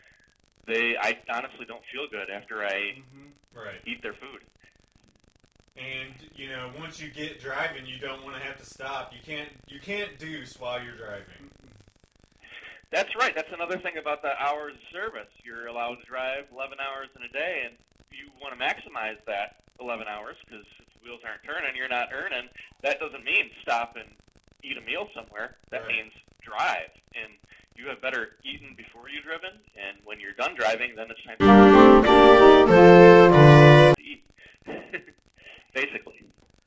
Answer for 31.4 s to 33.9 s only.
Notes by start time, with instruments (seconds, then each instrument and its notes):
31.40 double bass G3, saxophone A#3, viola D4, clarinet G4
31.72 double bass A3, saxophone C4
32.02 double bass A#3, saxophone D4, viola G4, clarinet D5
32.36 saxophone D#4
32.67 double bass F3, saxophone F4, viola A4, clarinet C5
33.30 double bass D3, viola B4, clarinet D5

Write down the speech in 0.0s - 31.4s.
they, I honestly don't feel good after I Mm-hmm. Right. eat their food. And you know, once you get driving, you don't want to have to stop. You can't. You can't deuce while you're driving. That's right. That's another thing about the hours of service. You're allowed to drive 11 hours in a day, and you want to maximize that 11 hours because the wheels aren't turning, you're not earning. That doesn't mean stop and eat a meal somewhere. That Right. means drive, and you have better eaten before you've driven, and when you're done driving, then it's time